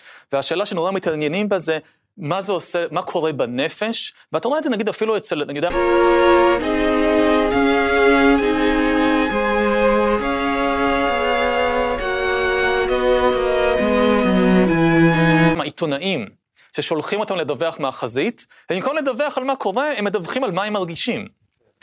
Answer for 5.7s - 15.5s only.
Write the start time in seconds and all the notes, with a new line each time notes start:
5.70 A#3 F4 A#4 C#5
6.58 C4 D#4 G#4 D#5
7.50 C#4 F5
8.37 C4 D#4 G#5
9.29 G#3 G#4 C5
10.19 C#4 C#5 F5
11.08 B3
11.99 A#3 F#4 F#5
12.88 B3 B4 D#5
13.33 A#3
13.77 G#3 B3
14.24 F#3
14.66 E3 E4 G#5
15.13 D#4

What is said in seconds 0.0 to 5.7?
והשאלה שנורא מתעניינים בה זה, מה זה עושה, מה קורה בנפש, ואתה רואה את זה נגיד אפילו אצל, אני יודע